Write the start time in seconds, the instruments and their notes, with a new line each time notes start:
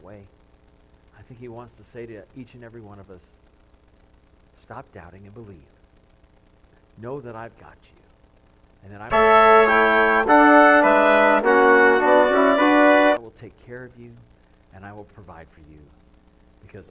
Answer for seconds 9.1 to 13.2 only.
9.10 bassoon A3, trombone A4, trumpet C#5, clarinet E5
9.66 trombone E4, clarinet G5
10.27 bassoon D4, trombone D4, trumpet A4, clarinet F#5
10.82 bassoon G#3, trumpet B4, clarinet E5
11.41 bassoon A#3, trombone C#4, trumpet F#4, clarinet F#5
11.98 bassoon B3, trombone D4, clarinet D5
12.29 bassoon C#4, trombone E4
12.56 bassoon D4, trombone F#4, trumpet B4